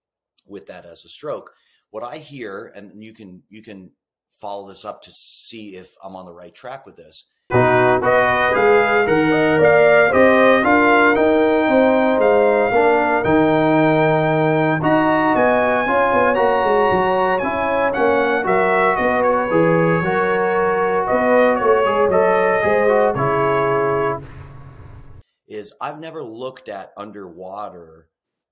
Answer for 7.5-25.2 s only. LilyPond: <<
  \new Staff \with { instrumentName = "trumpet" } { \time 4/4 \tempo 4 = 115 b'4 dis''4 f''4 fis''4 | f''4 dis''4 f''4 g''4~ | g''4 f''2 g''4~ | g''2 ais''4 gis''4~ |
gis''4 ais''2 gis''4 | fis''4 e''4 dis''8 cis''4.~ | cis''2 dis''4 cis''4 | dis''2 cis''2 | }
  \new Staff \with { instrumentName = "horn" } { \time 4/4 fis'4 b'2 ais'8 dis''8 | d''4 c''4 ais'2 | c''2 ais'2~ | ais'2 dis''2 |
cis''1~ | cis''4 ais'4 b'2 | ais'2 b'4 cis''4~ | cis''4 c''4 gis'2 | }
  \new Staff \with { instrumentName = "trombone" } { \time 4/4 dis'4 fis'4 gis'4 ais'4~ | ais'4 g'4 f'4 dis'4~ | dis'2 d'4 dis'4~ | dis'2 fis'2 |
f'4 fis'2 e'4 | cis'4 fis'2 gis'4 | fis'2.~ fis'8 gis'8 | a'4 gis'8 fis'8 e'2 | }
  \new Staff \with { instrumentName = "tuba" } { \time 4/4 b,4 b4 gis4 dis4 | ais4 c'4 d'4 dis'4 | c'4 gis4 ais4 dis4~ | dis2 dis'4 b4 |
cis'8 b8 ais8 gis8 fis4 cis'4 | ais4 fis4 b4 e4 | fis2 b4 a8 gis8 | fis4 gis4 cis2 | }
>>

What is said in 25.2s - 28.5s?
is I've never looked at underwater